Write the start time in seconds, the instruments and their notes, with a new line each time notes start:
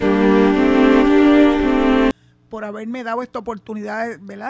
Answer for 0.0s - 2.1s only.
0.00 cello G3, viola A#3, violin D4 G4
0.54 cello A3, viola C4
1.05 cello A#3, viola D4
1.61 cello A3, viola C4